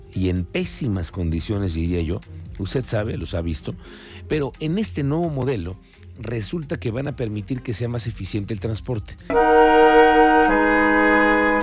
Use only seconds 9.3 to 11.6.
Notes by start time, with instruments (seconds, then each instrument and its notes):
9.30 bassoon D#3, clarinet D#4, oboe A#4, flute F#5
10.47 bassoon G#3, oboe G#4, flute B4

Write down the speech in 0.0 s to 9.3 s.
y en pésimas condiciones, diría yo. Usted sabe, los ha visto. Pero en este nuevo modelo, resulta que van a permitir que sea más eficiente el transporte.